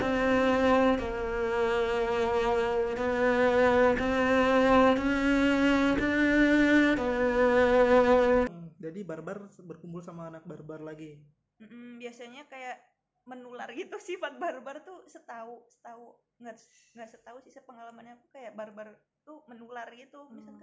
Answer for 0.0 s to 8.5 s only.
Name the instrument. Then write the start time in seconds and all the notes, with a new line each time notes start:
cello
0.00 C4
0.98 A#3
2.97 B3
3.98 C4
4.96 C#4
5.99 D4
6.97 B3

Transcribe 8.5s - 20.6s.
Hmm, jadi barbar berkumpul sama anak barbar lagi Mm-mm, biasanya kayak menular gitu sifat barbar tuh setahu setahu nggak nggak setahu sih sepengalamannya aku kayak barbar tuh menular gitu misal Hmm.